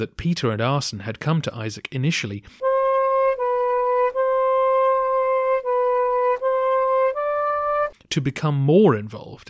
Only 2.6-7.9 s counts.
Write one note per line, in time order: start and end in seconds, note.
2.60 3.36 C5
3.36 4.12 B4
4.13 5.62 C5
5.62 6.38 B4
6.40 7.13 C5
7.13 7.89 D5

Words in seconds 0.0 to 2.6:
that Peter and Asen had come to Isaac initially